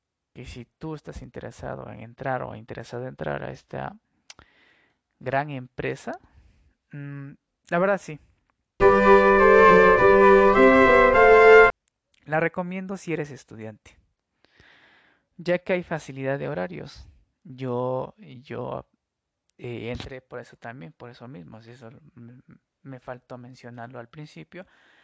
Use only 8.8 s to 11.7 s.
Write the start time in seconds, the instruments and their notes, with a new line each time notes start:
8.80 tuba G3, viola G4, flute B4, trumpet D5
9.38 viola A4, flute C5
9.68 tuba F#3
9.97 tuba G3, viola G4, flute B4
10.54 tuba C4, flute C5, trumpet E5
10.86 tuba B3
11.13 tuba A3, viola A4, trumpet F5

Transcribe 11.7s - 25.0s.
La recomiendo si eres estudiante, ya que hay facilidad de horarios. Yo, yo eh, entré por eso también, por eso mismo. Eso me faltó mencionarlo al principio,